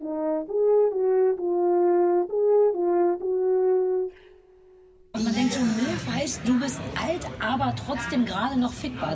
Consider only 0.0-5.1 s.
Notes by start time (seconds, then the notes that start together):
0.00 D#4
0.48 G#4
0.91 F#4
1.37 F4
2.29 G#4
2.73 F4
3.20 F#4